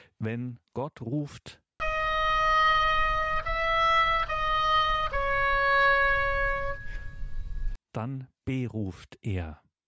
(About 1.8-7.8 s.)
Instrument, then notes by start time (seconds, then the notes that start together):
oboe
1.80 D#5
3.45 E5
4.28 D#5
5.11 C#5